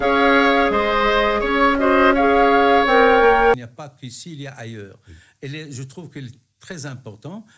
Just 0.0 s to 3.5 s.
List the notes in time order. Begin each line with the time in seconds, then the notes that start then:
0.00 C#4 G#4 C#5 F5
0.70 G#3 C5 D#5
1.40 C#4 C#5
1.78 F#4 C5 D#5
2.14 G#4 C#5 F5
2.85 C4 A#4 G5
3.21 A#3